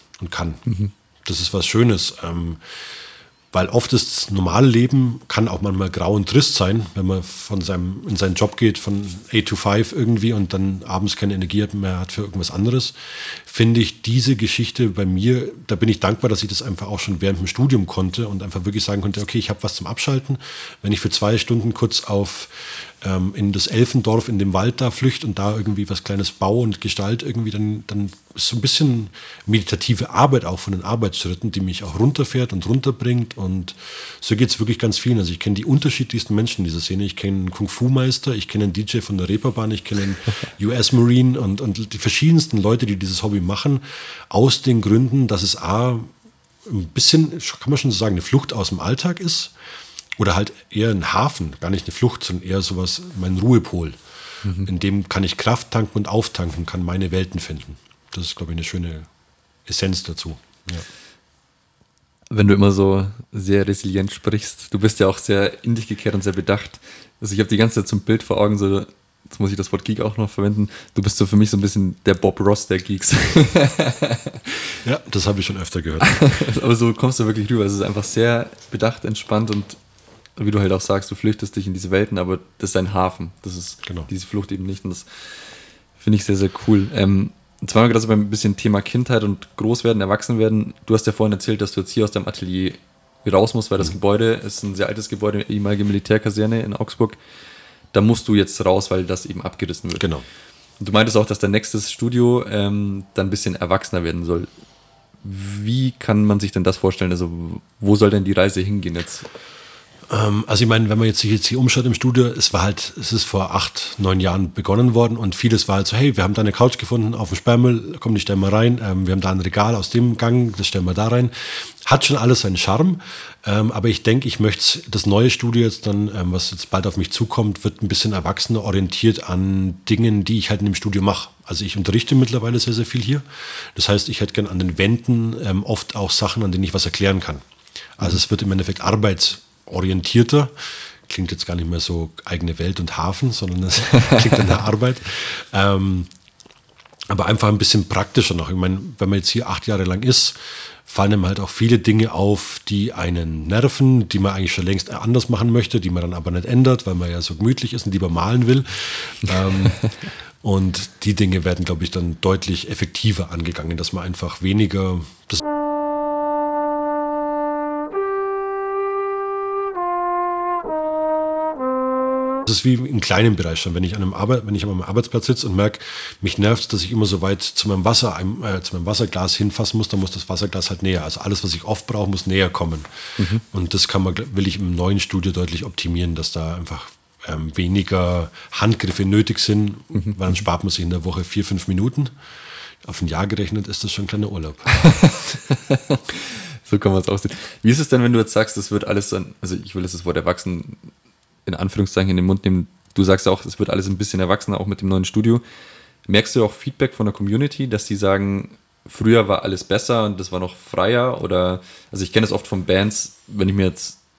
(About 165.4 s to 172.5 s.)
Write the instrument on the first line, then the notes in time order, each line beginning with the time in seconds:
trombone
165.40 D4
167.92 G4
169.74 F4
170.66 D#4
171.55 C4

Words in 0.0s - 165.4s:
und kann. Mhm. Das ist was Schönes. Ähm, weil oft das normale Leben kann auch manchmal grau und trist sein, wenn man von seinem, in seinen Job geht, von 8 to 5 irgendwie und dann abends keine Energie mehr hat für irgendwas anderes. Finde ich diese Geschichte bei mir, da bin ich dankbar, dass ich das einfach auch schon während dem Studium konnte und einfach wirklich sagen konnte, okay, ich habe was zum Abschalten. Wenn ich für zwei Stunden kurz auf ähm, in das Elfendorf in dem Wald da flücht und da irgendwie was Kleines baue und Gestalt irgendwie, dann, dann ist so ein bisschen meditative Arbeit auch von den Arbeitsschritten, die mich auch runterfährt und runterbringt. Und so geht es wirklich ganz vielen. Also ich kenne die unterschiedlichsten Menschen in dieser Szene. Ich kenne einen Kung-Fu-Meister, ich kenne einen DJ von der Reeperbahn, ich kenne einen US-Marine und, und die verschiedensten Leute, die dieses Hobby machen, aus den Gründen, dass es A, ein bisschen, kann man schon so sagen, eine Flucht aus dem Alltag ist oder halt eher ein Hafen, gar nicht eine Flucht, sondern eher sowas, mein Ruhepol. Mhm. In dem kann ich Kraft tanken und auftanken, kann meine Welten finden. Das ist, glaube ich, eine schöne Essenz dazu. Ja. Wenn du immer so sehr resilient sprichst, du bist ja auch sehr in dich gekehrt und sehr bedacht. Also ich habe die ganze Zeit zum Bild vor Augen, so, jetzt muss ich das Wort Geek auch noch verwenden, du bist so für mich so ein bisschen der Bob Ross der Geeks. ja, das habe ich schon öfter gehört. Aber so kommst du wirklich rüber. Es ist einfach sehr bedacht, entspannt und wie du halt auch sagst, du flüchtest dich in diese Welten, aber das ist dein Hafen. Das ist genau. diese Flucht eben nicht. Und das finde ich sehr, sehr cool. Ähm, Jetzt waren wir gerade so beim bisschen Thema Kindheit und Großwerden, Erwachsenwerden. Du hast ja vorhin erzählt, dass du jetzt hier aus deinem Atelier raus musst, weil das mhm. Gebäude ist ein sehr altes Gebäude, ehemalige Militärkaserne in Augsburg. Da musst du jetzt raus, weil das eben abgerissen wird. Genau. Und du meintest auch, dass dein nächstes Studio ähm, dann ein bisschen erwachsener werden soll. Wie kann man sich denn das vorstellen? Also, wo soll denn die Reise hingehen jetzt? Ähm, also ich meine, wenn man jetzt sich jetzt hier umschaut im Studio, es war halt, es ist vor acht, neun Jahren begonnen worden und vieles war halt so, hey, wir haben da eine Couch gefunden auf dem Sperrmüll, komm, die stellen wir rein, ähm, wir haben da ein Regal aus dem Gang, das stellen wir da rein. Hat schon alles seinen Charme, ähm, aber ich denke, ich möchte das neue Studio jetzt dann, was jetzt bald auf mich zukommt, wird ein bisschen erwachsener orientiert an Dingen, die ich halt in dem Studio mache. Also ich unterrichte mittlerweile sehr, sehr viel hier. Das heißt, ich hätte gern an den Wänden oft auch Sachen, an denen ich was erklären kann. Also es wird im Endeffekt Arbeits orientierter. Klingt jetzt gar nicht mehr so eigene Welt und Hafen, sondern es klingt an der Arbeit. Ähm, aber einfach ein bisschen praktischer noch. Ich meine, wenn man jetzt hier acht Jahre lang ist, fallen einem halt auch viele Dinge auf, die einen nerven, die man eigentlich schon längst anders machen möchte, die man dann aber nicht ändert, weil man ja so gemütlich ist und lieber malen will. ähm, und die Dinge werden, glaube ich, dann deutlich effektiver angegangen, dass man einfach weniger, das